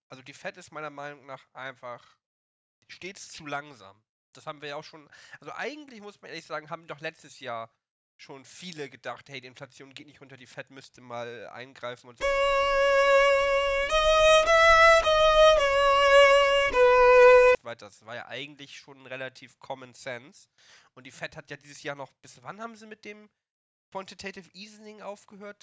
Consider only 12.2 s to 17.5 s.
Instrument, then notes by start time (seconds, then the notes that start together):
violin
12.21 C#5
13.89 D#5
14.46 E5
15.03 D#5
15.58 C#5
16.73 B4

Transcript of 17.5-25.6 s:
so weiter. Das war ja eigentlich schon relativ Common Sense. Und die Fed hat ja dieses Jahr noch, bis wann haben sie mit dem Quantitative Easing aufgehört?